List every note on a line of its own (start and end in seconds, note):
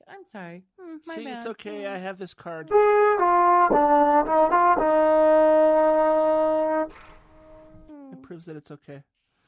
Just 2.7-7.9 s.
2.70 3.18 G#4
3.18 3.70 F4
3.72 4.25 D4
4.26 4.51 D#4
4.51 4.77 F4
4.78 6.89 D#4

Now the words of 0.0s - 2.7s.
I'm sorry. Hmm, my See, bad. it's okay. Hmm. I have this card.